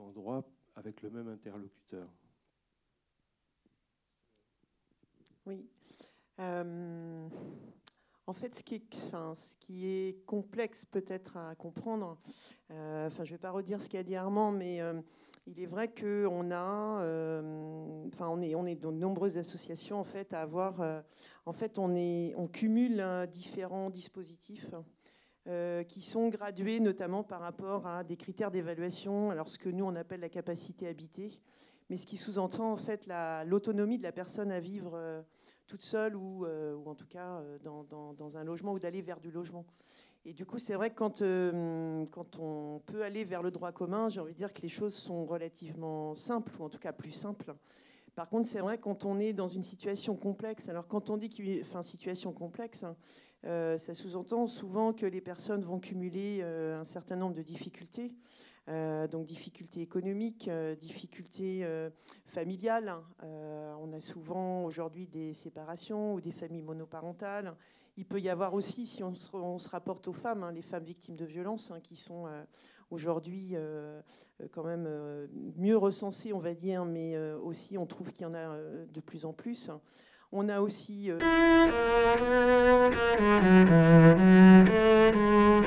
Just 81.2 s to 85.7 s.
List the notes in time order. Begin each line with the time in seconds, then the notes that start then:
81.20 E4
81.68 A#3
82.18 B3
82.93 A#3
83.17 G#3
83.41 F#3
83.68 E3
84.16 F#3
84.67 A3
85.13 G#3